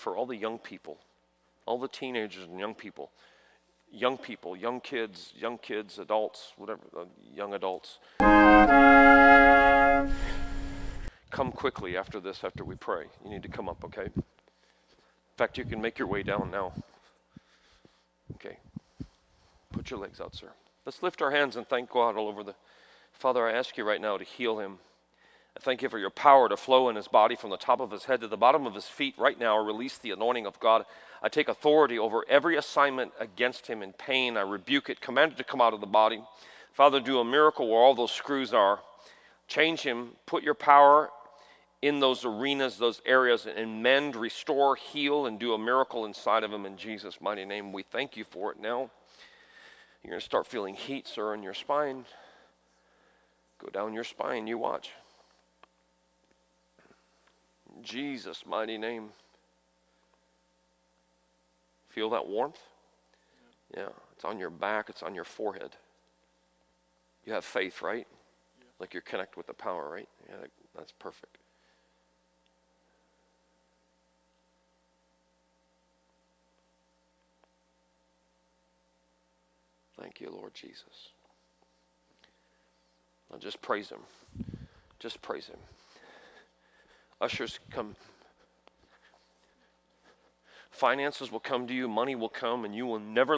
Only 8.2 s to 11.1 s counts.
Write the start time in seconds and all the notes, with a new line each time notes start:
8.20 G#3 D#4 C5 G#5
8.44 F#5
8.65 C#4 G#4 F5